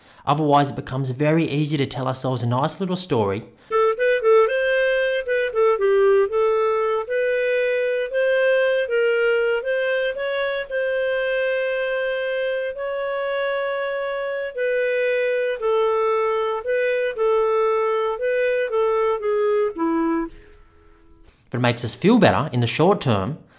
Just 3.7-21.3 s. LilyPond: \new Staff \with { instrumentName = "clarinet" } { \time 4/4 \tempo 4 = 116 a'8 b'8 a'8 c''4. b'8 a'8 | g'4 a'4. b'4.~ | b'8 c''4. ais'4. c''8~ | c''8 cis''4 c''2~ c''8~ |
c''4. cis''2~ cis''8~ | cis''4 b'2 a'4~ | a'4 b'4 a'2 | b'4 a'4 gis'4 e'4 | }